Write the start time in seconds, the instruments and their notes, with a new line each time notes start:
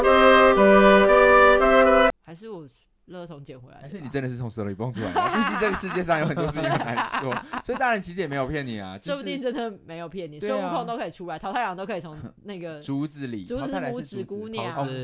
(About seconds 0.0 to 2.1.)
0.00 bassoon C4, clarinet G4, oboe C5, flute D#5
0.56 bassoon G3, oboe B4, flute D5
1.06 bassoon B3, oboe D5
1.58 bassoon C4, oboe C5, flute E5
1.85 oboe B4